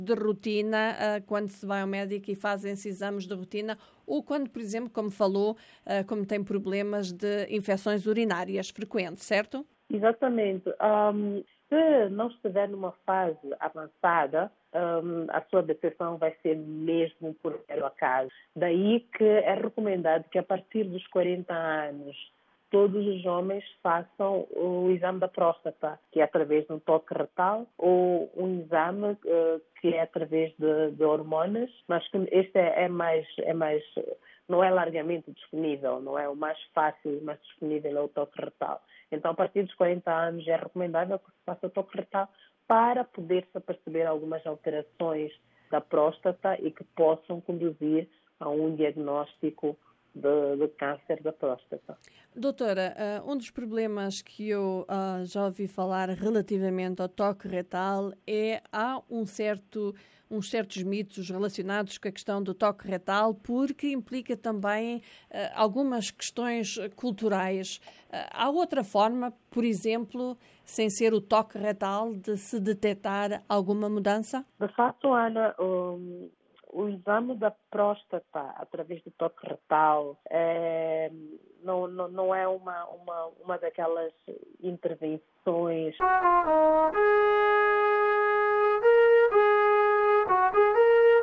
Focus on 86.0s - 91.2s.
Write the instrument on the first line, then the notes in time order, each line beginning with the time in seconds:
trombone
86.00 F#4
86.21 F4
86.45 D#4
86.93 G#4
88.82 A#4
89.31 G#4
90.28 F#4
90.53 G#4
90.74 A#4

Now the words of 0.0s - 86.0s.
de rotina, uh, quando se vai ao médico e fazem-se exames de rotina, ou quando, por exemplo, como falou, uh, como tem problemas de infecções urinárias frequentes, certo? Exatamente. Um, se não estiver numa fase avançada, um, a sua depressão vai ser mesmo por acaso. Daí que é recomendado que a partir dos 40 anos todos os homens façam o exame da próstata, que é através de um toque retal, ou um exame uh, que é através de, de hormonas, mas que este é, é, mais, é mais, não é largamente disponível, não é o mais fácil, mais disponível é o toque retal. Então, a partir dos 40 anos é recomendável que se faça o toque retal para poder-se perceber algumas alterações da próstata e que possam conduzir a um diagnóstico de, de câncer da próstata. Doutora, uh, um dos problemas que eu uh, já ouvi falar relativamente ao toque retal é há um certo, uns certos mitos relacionados com a questão do toque retal, porque implica também uh, algumas questões culturais. há outra forma, por exemplo, sem ser o toque retal, de se detectar alguma mudança? De facto, Ana, um o exame da próstata através do toque retal é, não, não, não é uma, uma, uma daquelas intervenções